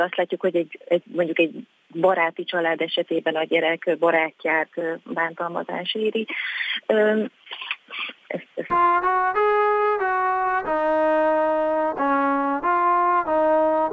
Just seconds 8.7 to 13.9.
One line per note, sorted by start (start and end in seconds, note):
8.70 9.02 F4
9.02 9.34 F#4
9.34 9.99 G#4
9.99 10.64 F#4
10.65 11.95 D#4
11.98 12.62 C#4
12.62 13.26 F4
13.26 13.91 D#4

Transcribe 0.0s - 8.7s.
azt látjuk, hogy egy, egy mondjuk egy baráti család esetében a gyerek barátját bántalmazás éri. Ezt, ezt